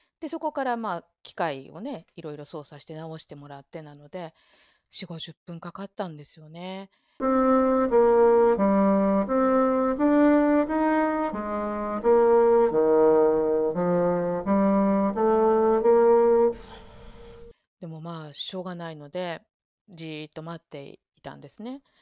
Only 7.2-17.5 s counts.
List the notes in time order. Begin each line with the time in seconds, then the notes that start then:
7.20 C4
7.90 A#3
8.57 G3
9.27 C4
9.97 D4
10.67 D#4
11.32 G#3
12.02 A#3
12.71 D#3
13.74 F3
14.44 G3
15.14 A3
15.82 A#3